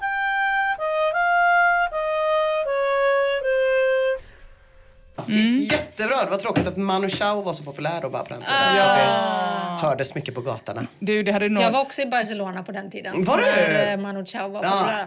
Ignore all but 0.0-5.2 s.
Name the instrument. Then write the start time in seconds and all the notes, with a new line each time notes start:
clarinet
0.00 G5
0.77 D#5
1.13 F5
1.91 D#5
2.65 C#5
3.41 C5